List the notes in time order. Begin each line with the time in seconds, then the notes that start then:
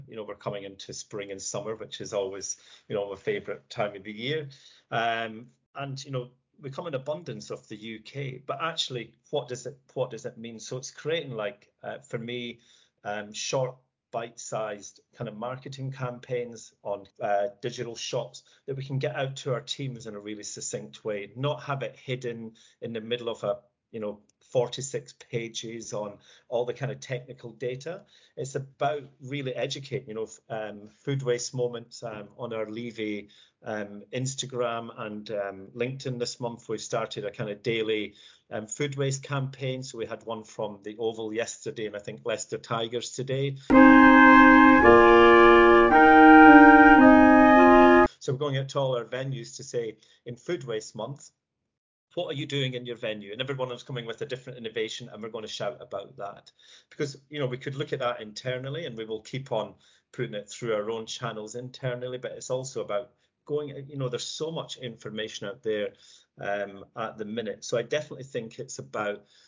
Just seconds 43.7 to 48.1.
43.70 C4 D#4 C5 G#5
44.82 A#3 F4 D5
45.89 D#4 A#4 G5
46.45 D4
46.96 C4 D#5 G#5
47.55 F4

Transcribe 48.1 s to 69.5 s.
So we're going out to all our venues to say in food waste month what are you doing in your venue? And everyone is coming with a different innovation and we're going to shout about that. Because you know we could look at that internally and we will keep on putting it through our own channels internally but it's also about going you know there's so much information out there um, at the minute. So i definitely think it's about